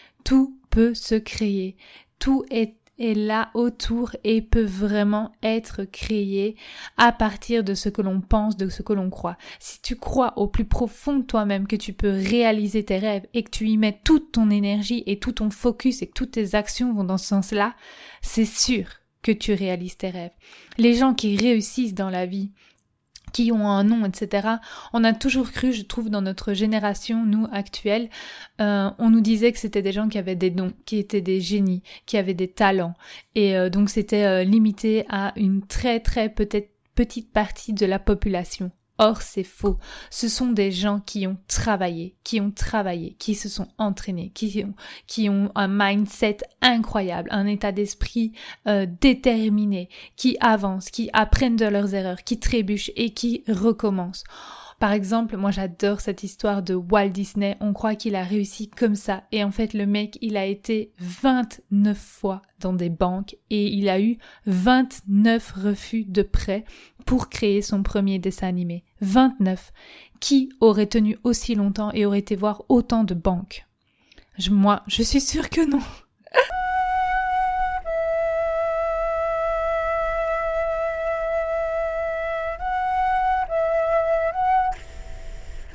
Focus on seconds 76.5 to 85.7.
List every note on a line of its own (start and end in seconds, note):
76.50 77.79 F#5
77.84 82.59 E5
82.59 83.45 F#5
83.48 84.31 E5
84.31 84.74 F#5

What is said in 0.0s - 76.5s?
Tout peut se créer. Tout est, là autour et peut vraiment être créé à partir de ce que l'on pense, de ce que l'on croit. Si tu crois au plus profond de toi-même que tu peux réaliser tes rêves et que tu y mets toute ton énergie et tout ton focus et que toutes tes actions vont dans ce sens-là, c'est sûr que tu réalises tes rêves. Les gens qui réussissent dans la vie, qui ont un nom, etc. On a toujours cru, je trouve, dans notre génération, nous, actuelle, euh, on nous disait que c'était des gens qui avaient des dons, qui étaient des génies, qui avaient des talents. Et euh, donc c'était euh, limité à une très très peut-être petite partie de la population. Or, c'est faux. Ce sont des gens qui ont travaillé, qui ont travaillé, qui se sont entraînés, qui ont, qui ont un mindset incroyable, un état d'esprit euh, déterminé, qui avancent, qui apprennent de leurs erreurs, qui trébuchent et qui recommencent. Par exemple, moi j'adore cette histoire de Walt Disney. On croit qu'il a réussi comme ça. Et en fait, le mec, il a été 29 fois dans des banques et il a eu 29 refus de prêt pour créer son premier dessin animé. 29. Qui aurait tenu aussi longtemps et aurait été voir autant de banques? moi, je suis sûre que non.